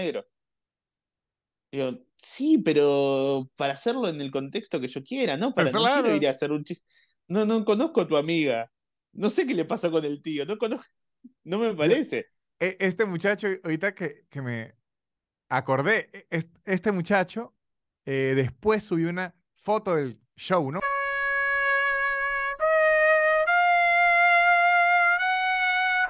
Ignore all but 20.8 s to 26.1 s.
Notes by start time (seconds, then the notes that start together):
20.81 C#5
22.59 D#5
23.46 F5
25.18 F#5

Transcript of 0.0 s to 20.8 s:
negro? Digo, sí, pero para hacerlo en el contexto que yo quiera, ¿no? Para no quiero ir a hacer un chiste. No, no conozco a tu amiga. No sé qué le pasó con el tío, no conozco, no me parece. E, este muchacho, ahorita que, que me acordé, e, este muchacho eh, después subió una foto del show, ¿no?